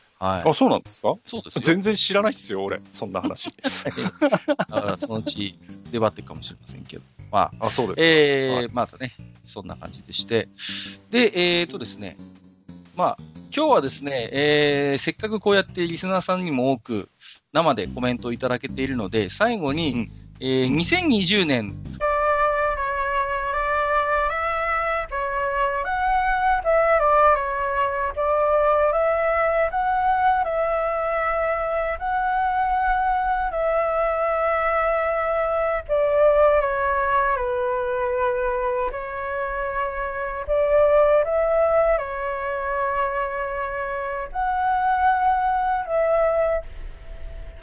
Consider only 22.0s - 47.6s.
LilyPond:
\new Staff \with { instrumentName = "flute" } { \time 4/4 \tempo 4 = 78 d''4 cis''4 d''4 e''4 | cis''4 fis''4 e''8 d''8 cis''4 | d''4 e''4 fis''4 e''4~ | e''4 fis''2 e''4~ |
e''2 d''4 cis''4 | b'2 cis''2 | d''4 e''4 cis''2~ | cis''4 fis''2 e''4 | }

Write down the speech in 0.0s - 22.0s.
はい。あ、そうなんですか？そうですよ。全然知らないっすよ、俺。そんな話。だからそのうち出張ってるかもしれませんけど。まあ、あ、そうですか。えーはいまたね、そんな感じでして。で、えーとですね、まあ、今日はですね、えーせっかくこうやってリスナーさんにも多く 生でコメントをいただけているので、最後に、うんえー2020年、